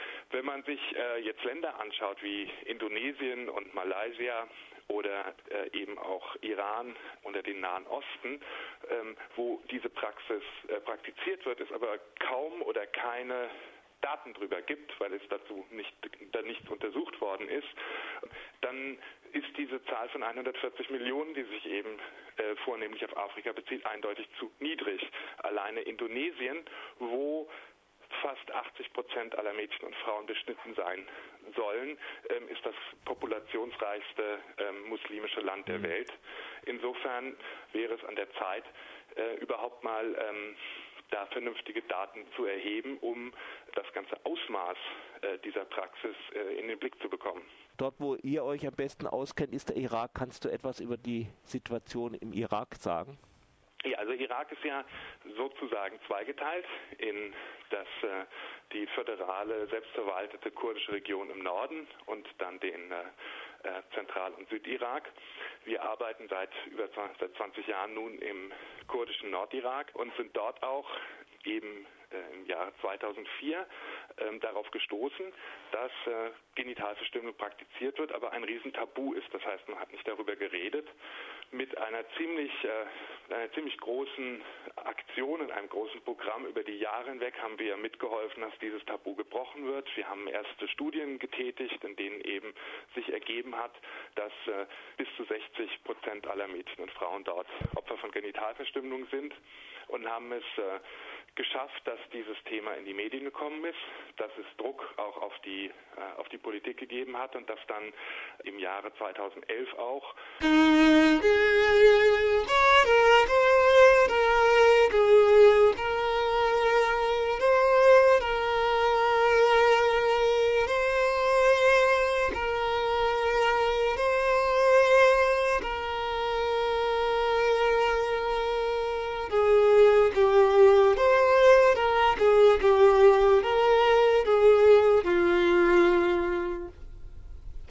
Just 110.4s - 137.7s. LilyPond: \new Staff \with { instrumentName = "violin" } { \time 4/4 \tempo 4 = 73 dis'4 gis'4. cis''8 ais'8 c''8~ | c''8 ais'4 gis'4 ais'4.~ | ais'8 c''4 ais'2~ ais'8~ | ais'8 c''2 ais'4.~ |
ais'8 c''2 ais'4.~ | ais'2. gis'4 | g'4 c''4 ais'8 gis'8 g'4 | ais'4 gis'4 f'2 | }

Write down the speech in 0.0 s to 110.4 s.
Wenn man sich äh, jetzt Länder anschaut wie Indonesien und Malaysia oder äh, eben auch Iran oder den Nahen Osten, ähm, wo diese Praxis praktiziert wird, ist aber kaum oder keine Daten darüber gibt, weil es dazu nicht, da nicht untersucht worden ist, dann ist diese Zahl von 140 Millionen, die sich eben äh, vornehmlich auf Afrika bezieht, eindeutig zu niedrig. Alleine Indonesien, wo fast 80 Prozent aller Mädchen und Frauen beschnitten sein sollen, ähm, ist das populationsreichste ähm, muslimische Land der mhm. Welt. Insofern wäre es an der Zeit, äh, überhaupt mal ähm, da vernünftige Daten zu erheben, um das ganze Ausmaß äh, dieser Praxis äh, in den Blick zu bekommen. Dort, wo ihr euch am besten auskennt, ist der Irak. Kannst du etwas über die Situation im Irak sagen? Ja, also Irak ist ja sozusagen zweigeteilt in das, äh, die föderale, selbstverwaltete kurdische Region im Norden und dann den äh, äh Zentral- und Südirak. Wir arbeiten seit über 20, seit 20 Jahren nun im kurdischen Nordirak und sind dort auch eben äh, im Jahr 2004 äh, darauf gestoßen, dass äh, Genitalverstümmelung praktiziert wird, aber ein Riesentabu ist. Das heißt, man hat nicht darüber geredet. Mit einer ziemlich, äh, einer ziemlich großen Aktion, in einem großen Programm über die Jahre hinweg haben wir mitgeholfen, dass dieses Tabu gebrochen wird. Wir haben erste Studien getätigt, in denen eben sich ergeben hat, dass äh, bis zu 60 Prozent aller Mädchen und Frauen dort Opfer von Genitalverstümmelung sind und haben es äh, geschafft, dass dieses Thema in die Medien gekommen ist, dass es Druck auch auf die, äh, auf die Politik gegeben hat und dass dann im Jahre 2011 auch